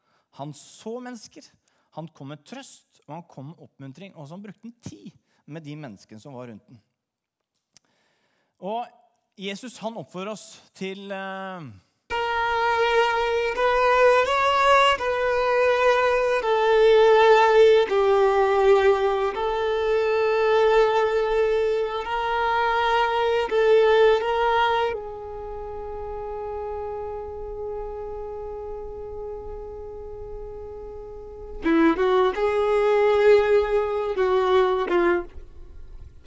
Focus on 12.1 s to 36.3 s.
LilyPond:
\new Staff \with { instrumentName = "violin" } { \time 4/4 \tempo 4 = 83 ais'2 b'4 cis''4 | b'2 a'2 | g'2 a'2~ | a'4.~ a'16 ais'2 a'16~ |
a'8. ais'4 gis'2~ gis'16~ | gis'1~ | gis'2. e'8 fis'8 | gis'2~ gis'8 fis'4 f'8 | }